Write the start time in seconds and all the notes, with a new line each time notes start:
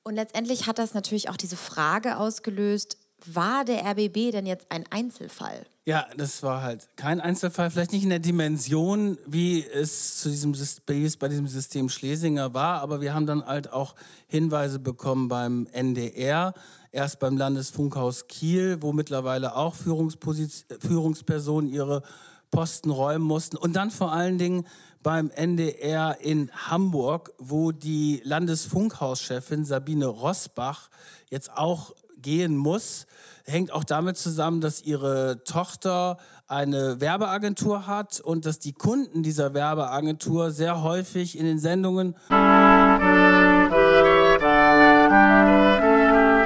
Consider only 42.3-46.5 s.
42.30 G3 C#4 E4 A4
42.98 F#3 D4 A4 D5
43.68 E3 G4 B4 E5
44.04 C#5
44.39 D3 A4 D5 F#5
44.74 D4
45.09 G3 G4 G5
45.28 E5
45.46 B4
45.75 A3 C#4
45.82 A4
46.13 G4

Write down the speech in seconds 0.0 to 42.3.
Und letztendlich hat das natürlich auch diese Frage ausgelöst, war der RBB denn jetzt ein Einzelfall? Ja, das war halt kein Einzelfall, vielleicht nicht in der Dimension, wie es zu diesem wie bei diesem System Schlesinger war, aber wir haben dann halt auch Hinweise bekommen beim NDR, erst beim Landesfunkhaus Kiel, wo mittlerweile auch Führungspersonen ihre Posten räumen mussten. Und dann vor allen Dingen beim NDR in Hamburg, wo die Landesfunkhauschefin Sabine Rosbach jetzt auch gehen muss, hängt auch damit zusammen, dass ihre Tochter eine Werbeagentur hat und dass die Kunden dieser Werbeagentur sehr häufig in den Sendungen